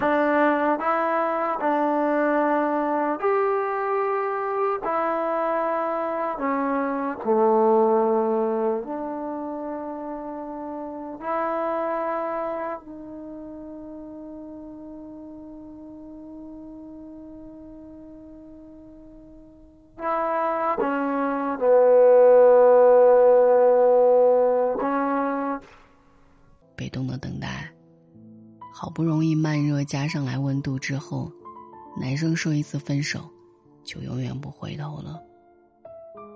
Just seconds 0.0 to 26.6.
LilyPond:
\new Staff \with { instrumentName = "trombone" } { \time 4/4 \tempo 4 = 75 d'4 e'4 d'2 | g'2 e'2 | cis'4 a2 d'4~ | d'2 e'2 |
dis'1~ | dis'1~ | dis'4 e'4 cis'4 b4~ | b2. cis'4 | }